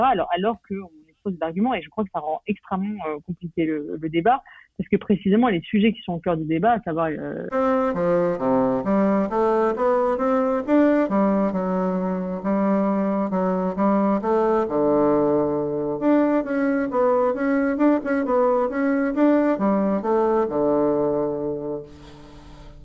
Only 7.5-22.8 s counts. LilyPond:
\new Staff \with { instrumentName = "bassoon" } { \time 4/4 \tempo 4 = 134 c'4 f4 c4 g4 | a4 b4 c'4 d'4 | g4 fis2 g4~ | g4 fis4 g4 a4 |
d2. d'4 | cis'4 b4 cis'4 d'8 cis'8 | b4 cis'4 d'4 g4 | a4 d2. | }